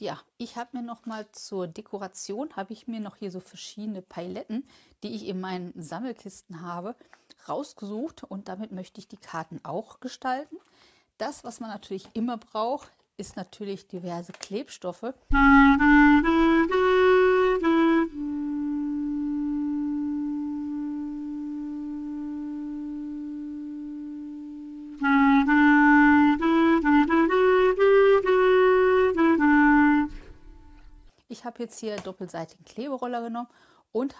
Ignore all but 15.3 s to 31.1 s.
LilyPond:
\new Staff \with { instrumentName = "clarinet" } { \time 4/4 \tempo 4 = 130 cis'4 d'4 e'4 fis'4~ | fis'4 e'4 d'2~ | d'1~ | d'1~ |
d'1~ | d'4 cis'4 d'2 | e'4 d'8 e'8 fis'4 g'4 | fis'2 e'8 d'4. | }